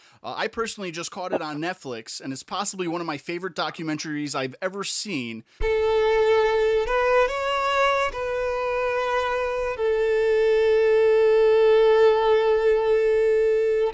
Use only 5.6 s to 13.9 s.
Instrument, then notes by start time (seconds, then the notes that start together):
violin
5.61 A4
6.86 B4
7.28 C#5
8.12 B4
9.76 A4